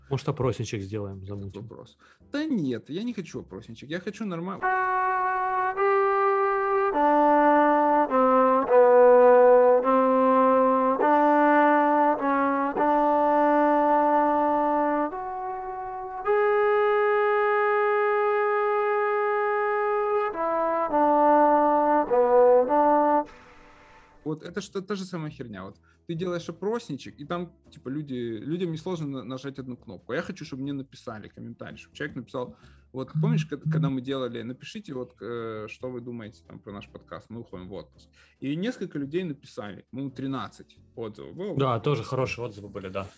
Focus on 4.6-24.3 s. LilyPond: \new Staff \with { instrumentName = "trombone" } { \time 4/4 \tempo 4 = 103 fis'2 g'2 | d'2 c'4 b4~ | b4 c'2 d'4~ | d'4 cis'4 d'2~ |
d'2 fis'2 | gis'1~ | gis'2. e'4 | d'2 b4 d'4 | }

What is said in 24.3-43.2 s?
Вот это что та же самая херня. Вот ты делаешь опросничек, и там, типа, люди... людям несложно нажать одну кнопку. А я хочу, чтобы мне написали комментарий, чтобы человек написал вот помнишь, когда мы делали, напишите вот, э, что вы думаете там про наш подкаст, мы уходим в отпуск. И несколько людей написали, ну, 13 отзывов было. Да, тоже хорошие отзывы были, да.